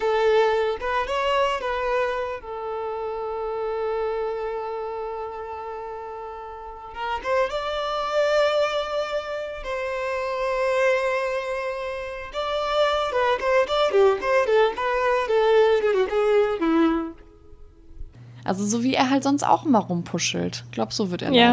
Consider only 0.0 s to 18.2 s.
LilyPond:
\new Staff \with { instrumentName = "violin" } { \time 4/4 \tempo 4 = 112 a'4. b'8 cis''4 b'4~ | b'8 a'2.~ a'8~ | a'1~ | a'4 ais'8 c''8 d''2~ |
d''2 c''2~ | c''2. d''4~ | d''8 b'8 c''8 d''8 g'8 c''8 a'8 b'8~ | b'8 a'4 gis'16 fis'16 gis'4 e'4 | }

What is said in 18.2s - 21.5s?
Also so wie er halt sonst auch immer rumpuschelt. Ich glaube, so wird er ja.